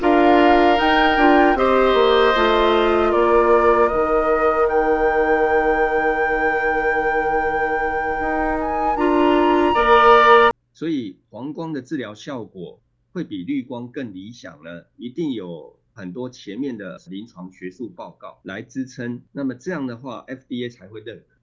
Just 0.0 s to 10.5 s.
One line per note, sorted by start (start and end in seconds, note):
0.00 0.79 D4
0.00 0.76 F4
0.00 1.57 A#4
0.00 0.79 F5
0.76 1.15 D#4
0.76 1.17 D#4
0.76 1.57 G5
1.17 1.54 D4
1.17 1.56 F4
1.54 1.93 C4
1.54 2.33 G4
1.54 3.09 C5
1.54 3.11 D#5
1.93 2.32 A#3
2.35 3.13 A3
2.35 3.91 F4
3.09 3.91 A#3
3.09 9.72 A#4
3.09 3.88 D5
3.88 8.19 D#3
3.88 8.97 D#4
3.88 4.66 D#5
4.68 8.58 G5
8.19 8.95 D#4
8.60 8.96 G#5
8.95 9.73 D4
8.95 9.74 F4
8.95 10.51 A#5
9.74 10.51 A#3
9.74 10.51 A#4
9.74 10.51 D5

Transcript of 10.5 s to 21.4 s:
所以黄光的治疗效果。会比绿光更理想呢？一定有很多前面的临床学术报告来支撑，那么这样的话，FDA 才会认可。